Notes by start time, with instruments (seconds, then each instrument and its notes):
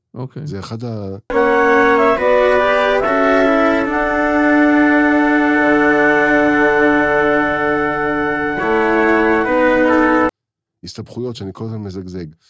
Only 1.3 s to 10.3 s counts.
1.30 bassoon A#3, cello C#4, trumpet C#5, clarinet F#5
1.97 clarinet E5
2.16 bassoon B3, cello F#4, trumpet B4, clarinet D5
2.59 cello G4
2.99 bassoon C#4, trumpet A4, clarinet E5
3.05 cello F#4
3.45 cello E4
3.85 cello D4, bassoon D4, clarinet F#5
5.60 bassoon D3
8.58 bassoon A3, cello E4, trumpet C#5
9.44 bassoon B3, cello D#4, trumpet B4
9.88 trumpet A4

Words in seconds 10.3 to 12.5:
ההסתבכויות שאני כל הזמן מזגזג.